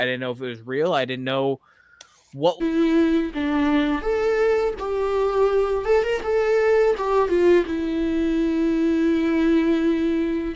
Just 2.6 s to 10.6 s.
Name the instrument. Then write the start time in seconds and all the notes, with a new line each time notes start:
viola
2.60 E4
3.34 D4
4.01 A4
4.79 G4
5.85 A4
6.03 A#4
6.22 A4
6.97 G4
7.28 F4
7.65 E4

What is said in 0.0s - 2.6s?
didn't know if it was real, I didn't know what